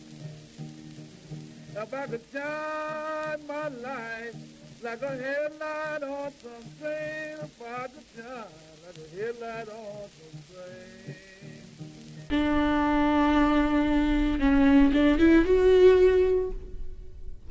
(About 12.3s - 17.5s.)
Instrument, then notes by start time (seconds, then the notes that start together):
viola
12.30 D4
14.39 C#4
14.92 D4
15.18 E4
15.45 F#4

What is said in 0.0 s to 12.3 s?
Now if I could shine my light like a headlight on some train, if I could shine at the hill that autumn train,